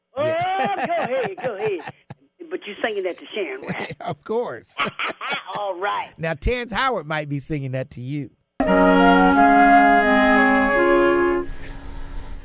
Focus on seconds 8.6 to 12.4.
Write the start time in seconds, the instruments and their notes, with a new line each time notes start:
8.60 clarinet C#4, oboe A#4, flute D#5
8.66 bassoon F#3
8.98 flute F5
9.14 flute F#5
9.34 bassoon G#3, oboe G#4, flute F5
10.02 clarinet C4, flute D#5
10.36 flute C#5
10.71 bassoon C#3, clarinet F4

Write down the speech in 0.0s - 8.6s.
Oh, go ahead, go ahead. But you're singing that to Sharon, right? of course. All right. Now, Terrence Howard might be singing that to you.